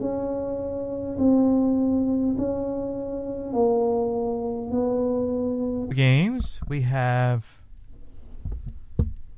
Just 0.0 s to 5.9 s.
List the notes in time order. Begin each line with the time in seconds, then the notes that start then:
0.00 C#4
1.18 C4
2.37 C#4
3.53 A#3
4.71 B3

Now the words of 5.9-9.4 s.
games, we have.